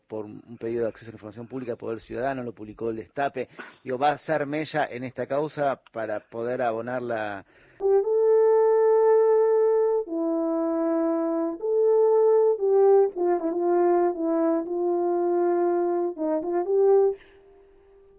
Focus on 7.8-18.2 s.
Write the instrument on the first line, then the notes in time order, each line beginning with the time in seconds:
horn
7.80 G4
8.03 A4
10.07 E4
11.60 A4
12.58 G4
13.15 F4
13.40 E4
13.51 F4
14.14 E4
14.65 F4
16.16 D#4
16.42 F4
16.65 G4